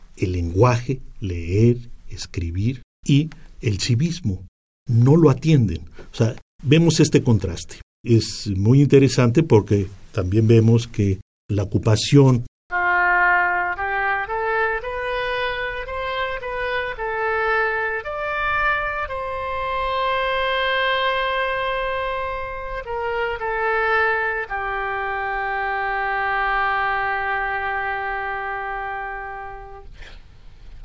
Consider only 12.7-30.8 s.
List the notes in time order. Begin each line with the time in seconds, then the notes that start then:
12.70 F4
13.76 G4
14.27 A4
14.82 B4
15.86 C5
16.41 B4
16.98 A4
18.04 D5
19.08 C5
22.85 A#4
23.39 A4
24.49 G4